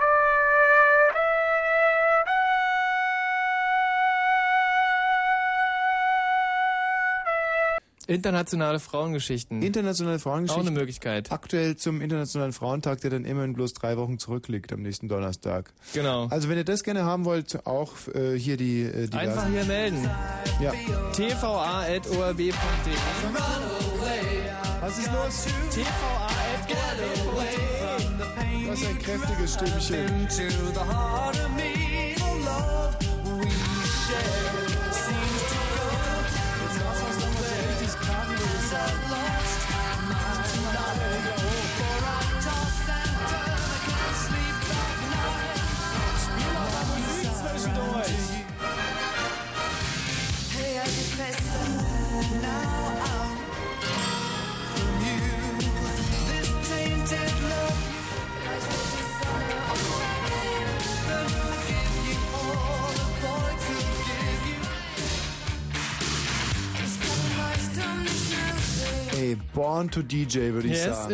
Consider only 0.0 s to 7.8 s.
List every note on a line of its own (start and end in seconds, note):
0.00 1.11 D5
1.14 2.25 E5
2.26 7.25 F#5
7.25 7.78 E5